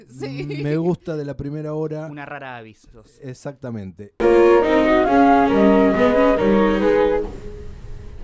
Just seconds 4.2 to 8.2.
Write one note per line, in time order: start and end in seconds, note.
4.20 4.63 A#3
4.20 4.61 F4
4.20 4.85 A#4
4.20 4.62 C#5
4.61 5.06 C4
4.61 5.05 D#4
4.61 5.04 D#5
4.85 5.06 F#4
5.04 5.49 C#4
5.04 5.95 C#4
5.04 5.48 G#4
5.04 5.47 F5
5.48 5.93 G3
5.48 5.92 A#4
5.48 6.38 D#5
5.95 6.38 G#3
5.95 6.14 B3
5.95 6.36 B4
6.14 6.36 C#4
6.36 6.80 G3
6.36 7.24 D#4
6.36 6.79 A#4
6.36 6.79 C#5
6.79 7.23 G#3
6.79 7.24 G#4
6.79 7.23 B4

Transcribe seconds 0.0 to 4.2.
Sí. me gusta de la primera hora. Una rara avis. Exactamente.